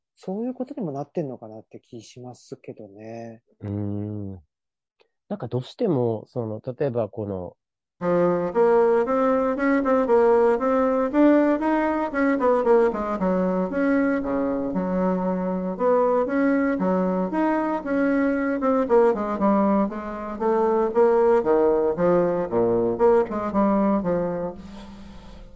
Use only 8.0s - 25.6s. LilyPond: \new Staff \with { instrumentName = "bassoon" } { \time 4/4 \tempo 4 = 116 f4 ais4 c'4 cis'8 c'8 | ais4 c'4 d'4 dis'4 | cis'8 b8 ais8 gis8 fis4 cis'4 | cis4 fis2 b4 |
cis'4 fis4 dis'4 cis'4~ | cis'8 c'8 ais8 gis8 g4 gis4 | a4 ais4 dis4 f4 | ais,4 ais8 gis8 g4 f4 | }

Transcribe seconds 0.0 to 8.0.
そういうことにもなってんのかなって気しますけどね。うーん。なんかどうしても、その、例えばこの、